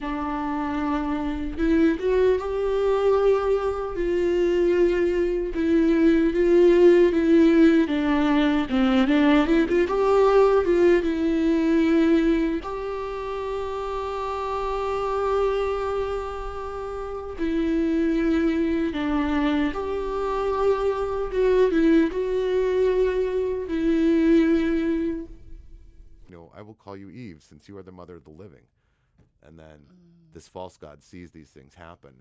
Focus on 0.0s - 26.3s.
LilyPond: \new Staff \with { instrumentName = "viola" } { \time 4/4 \tempo 4 = 76 d'2 e'8 fis'8 g'4~ | g'4 f'2 e'4 | f'4 e'4 d'4 c'8 d'8 | e'16 f'16 g'4 f'8 e'2 |
g'1~ | g'2 e'2 | d'4 g'2 fis'8 e'8 | fis'2 e'2 | }